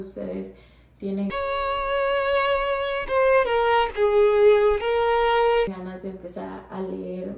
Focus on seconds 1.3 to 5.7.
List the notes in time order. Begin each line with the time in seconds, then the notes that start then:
1.30 C#5
3.07 C5
3.45 A#4
3.95 G#4
4.80 A#4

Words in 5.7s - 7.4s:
ganas de empezar a leer